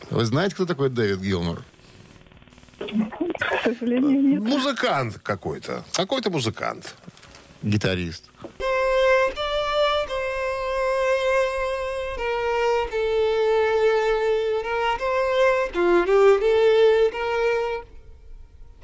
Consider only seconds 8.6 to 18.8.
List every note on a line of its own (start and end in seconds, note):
8.60 9.31 C5
9.36 10.06 D5
10.08 12.17 C5
12.17 12.87 A#4
12.91 14.63 A4
14.63 14.98 A#4
14.99 15.69 C5
15.74 16.06 F4
16.06 16.41 G4
16.41 17.11 A4
17.12 17.82 A#4